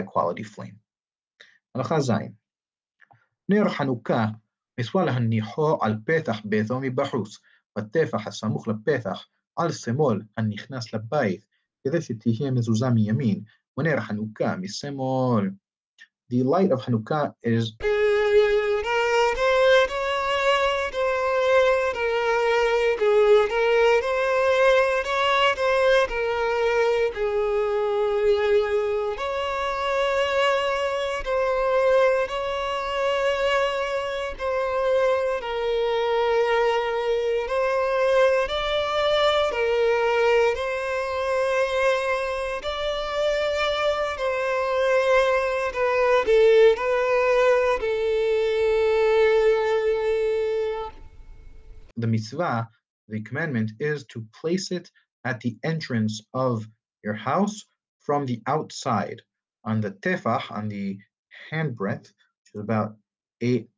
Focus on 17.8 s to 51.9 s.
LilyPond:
\new Staff \with { instrumentName = "violin" } { \time 4/4 \tempo 4 = 58 gis'4 ais'8 c''8 cis''4 c''4 | ais'4 gis'8 ais'8 c''4 cis''8 c''8 | ais'4 gis'2 cis''4~ | cis''4 c''4 cis''2 |
c''4 ais'2 c''4 | d''4 ais'4 c''2 | d''4. c''4. b'8 a'8 | b'4 a'2. | }